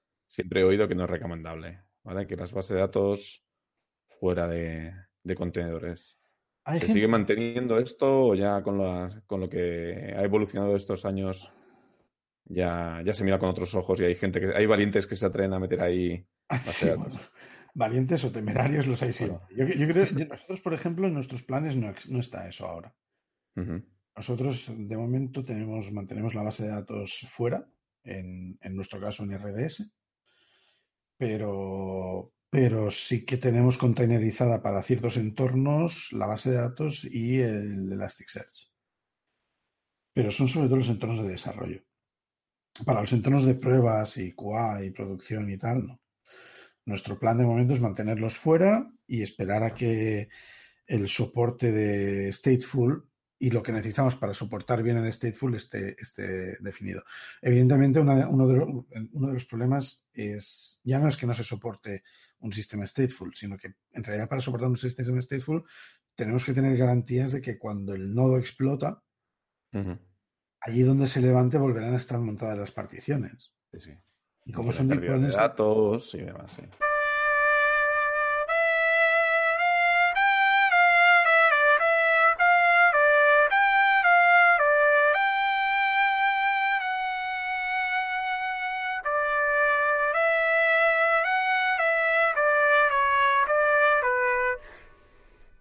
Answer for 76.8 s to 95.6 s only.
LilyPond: \new Staff \with { instrumentName = "trumpet" } { \time 4/4 \tempo 4 = 108 d''2. e''4~ | e''4 f''4 g''4 f''4 | e''8 d''8 e''4 f''4 d''4 | g''4 f''4 d''4 g''4~ |
g''2 fis''2~ | fis''2 d''2 | e''2 fis''4 e''4 | d''4 cis''4 d''4 b'4 | }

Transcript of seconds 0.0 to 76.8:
siempre he oído que no es recomendable, ¿vale? Que las bases de datos fuera de, de contenedores. ¿Se sigue manteniendo esto o ya con, con lo que ha evolucionado estos años ya, ya se mira con otros ojos y hay gente que hay valientes que se atreven a meter ahí valientes o temerarios los hay sido. Yo, creo nosotros, por ejemplo, en nuestros planes no, no está eso ahora. Nosotros, de momento, tenemos, mantenemos la base de datos fuera, en, en nuestro caso en RDS, pero, pero sí que tenemos containerizada para ciertos entornos la base de datos y el Elasticsearch. Pero son sobre todo los entornos de desarrollo. Para los entornos de pruebas y QA y producción y tal, no. Nuestro plan de momento es mantenerlos fuera y esperar a que el soporte de Stateful y lo que necesitamos para soportar bien el stateful esté, esté definido. Evidentemente, uno, de, uno, de, los problemas es, ya no es que no se soporte un sistema stateful, sino que en realidad para soportar un sistema stateful tenemos que tener garantías de que cuando el nodo explota, allí donde se levante volverán a estar montadas las particiones. Sí, sí. Y como son de datos y demás, sí.